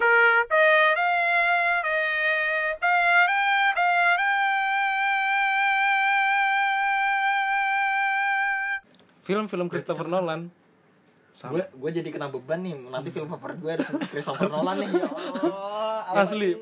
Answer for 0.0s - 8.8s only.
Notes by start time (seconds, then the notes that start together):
0.00 A#4
0.50 D#5
0.95 F5
1.83 D#5
2.81 F5
3.27 G5
3.75 F5
4.17 G5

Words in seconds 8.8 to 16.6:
film-film Christopher Nolan Gue gue jadi kena beban nih nanti film favorit gue harus Christopher Nolan nih ya Allah. asli ini?